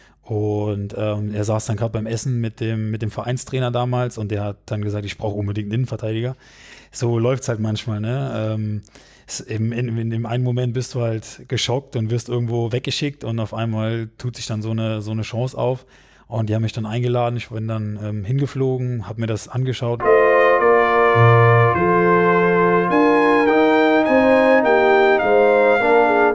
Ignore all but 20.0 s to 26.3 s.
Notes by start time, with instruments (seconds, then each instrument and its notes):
20.00 tuba A3, trombone F4, horn C5, trumpet D#5
20.59 tuba A#3, horn A#4, trumpet D5
21.14 tuba A#2
21.74 tuba F3, horn A4, trumpet C5
22.88 tuba D4, horn A#4, trumpet G#5
23.46 tuba D#4, trombone D#4, trumpet G5
24.04 tuba C4, horn C5, trumpet G#5
24.63 tuba A#3, horn G4, trumpet G5
25.18 tuba G#3, horn C5, trumpet F5
25.79 tuba A#3, trombone D4, horn A#4
26.06 horn G#4